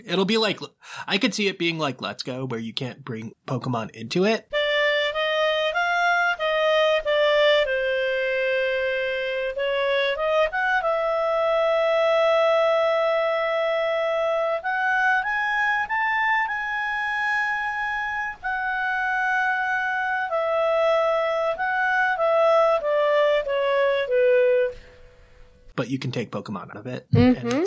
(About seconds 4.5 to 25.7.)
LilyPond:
\new Staff \with { instrumentName = "clarinet" } { \time 4/4 \tempo 4 = 95 d''4 dis''4 f''4 dis''4 | d''4 c''2. | cis''4 dis''8 fis''8 e''2~ | e''1 |
fis''4 gis''4 a''4 gis''4~ | gis''2 fis''2~ | fis''4 e''2 fis''4 | e''4 d''4 cis''4 b'4 | }